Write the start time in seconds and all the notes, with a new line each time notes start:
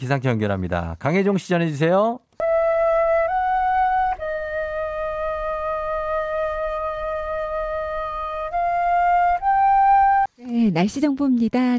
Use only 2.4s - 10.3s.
2.40 E5
3.27 F#5
4.18 D#5
8.51 F5
9.40 G5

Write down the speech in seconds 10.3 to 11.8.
네, 날씨 정보입니다.